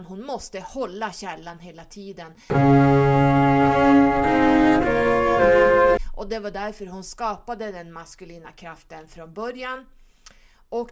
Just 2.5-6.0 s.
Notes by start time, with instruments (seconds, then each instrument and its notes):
2.50 double bass C#3, cello C#4, flute G#4, violin F5
3.67 double bass C#4
4.23 double bass C4, cello D#4
4.83 double bass A#3, cello F4, flute C#5
5.38 double bass G#3, flute C5